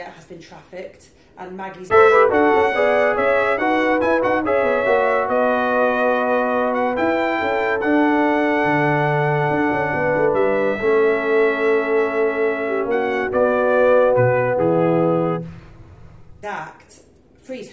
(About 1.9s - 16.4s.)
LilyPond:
<<
  \new Staff \with { instrumentName = "trumpet" } { \time 4/4 \tempo 4 = 142 e''4 fis''2 e''4 | fis''4 gis''8 fis''8 e''2 | dis''2.~ dis''8 fis''8 | g''2 fis''2~ |
fis''1 | e''1~ | e''2 fis''4 d''4~ | d''4 b'4 gis'2 | }
  \new Staff \with { instrumentName = "horn" } { \time 4/4 c''8 b'8 a'4 d''4 cis''4 | b'2 cis''2 | b'1~ | b'4 a'2.~ |
a'2. b'4~ | b'4 a'2.~ | a'4. g'8 fis'2~ | fis'2 e'2 | }
  \new Staff \with { instrumentName = "trombone" } { \time 4/4 a'8 g'8 fis'4 gis'2 | fis'4 e'8 fis'8 gis'4 fis'4~ | fis'1 | e'2 d'2~ |
d'1~ | d'4 cis'2.~ | cis'2. b4~ | b1 | }
  \new Staff \with { instrumentName = "tuba" } { \time 4/4 a4 d'8 cis'8 b4 cis'4 | dis'4 e'8 dis'8 cis'8 b8 ais4 | b1 | e'4 cis'4 d'2 |
d2 d'8 cis'8 b8 a8 | g4 a2.~ | a2 ais4 b4~ | b4 b,4 e2 | }
>>